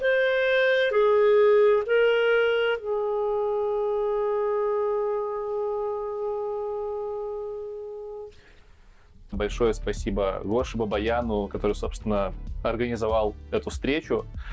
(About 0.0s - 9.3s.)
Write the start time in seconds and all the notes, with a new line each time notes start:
0.00 C5
0.91 G#4
1.85 A#4
2.77 G#4